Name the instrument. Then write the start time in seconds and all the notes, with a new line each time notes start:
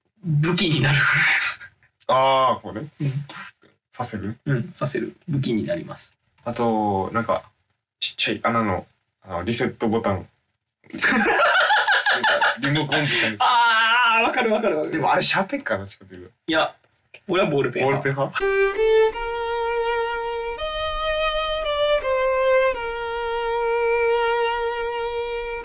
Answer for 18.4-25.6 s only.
violin
18.40 G4
18.76 A4
19.12 A#4
20.57 D#5
21.64 D5
22.02 C5
22.74 A#4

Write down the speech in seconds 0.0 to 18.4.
武器になる。ああ、こうね。うんさせる？うん、させる。武器になります。あと、なんか、ちっちゃい穴の、あのリセットボタン。リモコンとかに。あー、わかるわかるわかる。でもあれ、シャーペンかな、ちょっといや、俺はボールペンボール派。